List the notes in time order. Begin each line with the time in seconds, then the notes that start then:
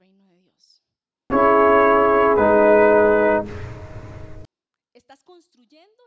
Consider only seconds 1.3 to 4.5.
1.30 C#4 E4 G#4 C#5
2.36 G#3 D#4 B4